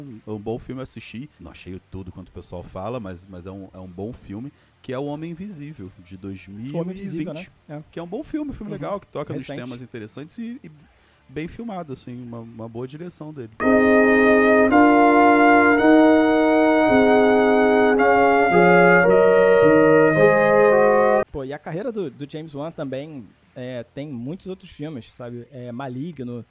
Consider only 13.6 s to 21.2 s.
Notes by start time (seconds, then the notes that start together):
13.60 C4 D#4 G#4 D#5
14.69 D4 F4 A#4 F5
15.77 D#4 F#5
16.86 C4 G#4
17.95 C#4 F5
18.50 F3 G#4 C#5
19.02 F#3 A#4
19.09 D#5
19.61 D#3
20.15 G#3 G#4 C5
20.71 F#4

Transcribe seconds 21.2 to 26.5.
Pô, e a carreira do, do James Wan também é, tem muitos outros filmes, sabe? É Maligno.